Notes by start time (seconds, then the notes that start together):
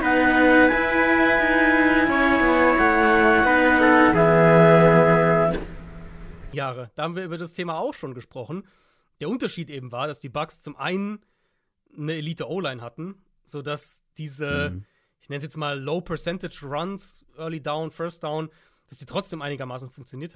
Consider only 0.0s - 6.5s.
0.00 B3 D#4 B4 F#5
0.68 E4 G#5
1.39 D#4
2.07 C#4 C#5
2.40 B3
2.77 A3 F#5
3.43 B3 D#4 B4
3.80 A4
4.13 E3 B3 G#4 E5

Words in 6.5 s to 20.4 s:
Jahre. Da haben wir über das Thema auch schon gesprochen. Der Unterschied eben war, dass die Bucks zum einen eine Elite O-Line hatten, sodass diese, ich nenne es jetzt mal Low Percentage Runs, Early Down, First Down, dass die trotzdem einigermaßen funktioniert